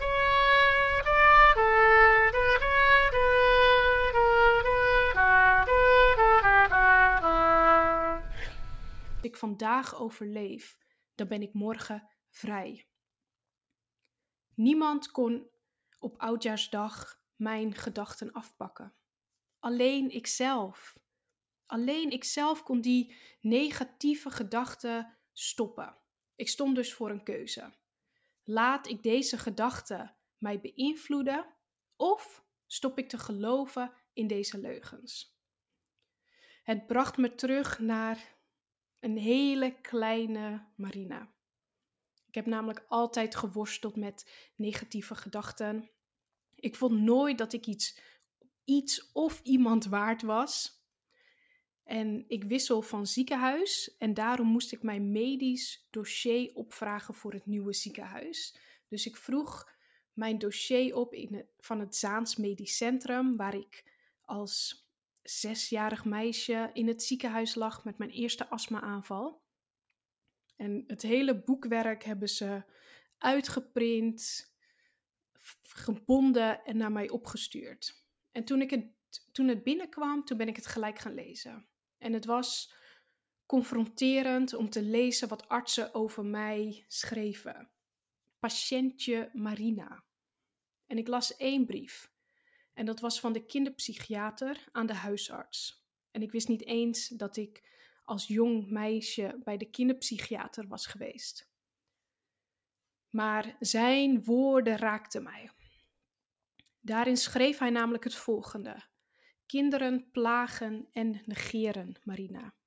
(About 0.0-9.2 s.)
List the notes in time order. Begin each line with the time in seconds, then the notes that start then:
0.00 C#5
1.05 D5
1.55 A4
2.33 B4
2.60 C#5
3.12 B4
4.13 A#4
4.63 B4
5.14 F#4
5.67 B4
6.17 A4
6.42 G4
6.70 F#4
7.21 E4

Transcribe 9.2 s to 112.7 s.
ik vandaag overleef, dan ben ik morgen vrij. Niemand kon op oudjaarsdag mijn gedachten afpakken. Alleen ikzelf. Alleen ikzelf kon die negatieve gedachten stoppen. Ik stond dus voor een keuze. Laat ik deze gedachten mij beïnvloeden of stop ik te geloven in deze leugens? Het bracht me terug naar een hele kleine Marina. Ik heb namelijk altijd geworsteld met negatieve gedachten. Ik vond nooit dat ik iets, iets of iemand waard was. En ik wissel van ziekenhuis en daarom moest ik mijn medisch dossier opvragen voor het nieuwe ziekenhuis. Dus ik vroeg mijn dossier op in van het Zaans Medisch Centrum, waar ik als zesjarig meisje in het ziekenhuis lag met mijn eerste astma-aanval. En het hele boekwerk hebben ze uitgeprint, gebonden en naar mij opgestuurd. En toen, ik het, toen het binnenkwam, toen ben ik het gelijk gaan lezen. En het was confronterend om te lezen wat artsen over mij schreven. Patiëntje Marina. En ik las één brief. En dat was van de kinderpsychiater aan de huisarts. En ik wist niet eens dat ik als jong meisje bij de kinderpsychiater was geweest. Maar zijn woorden raakten mij. Daarin schreef hij namelijk het volgende: Kinderen plagen en negeren Marina.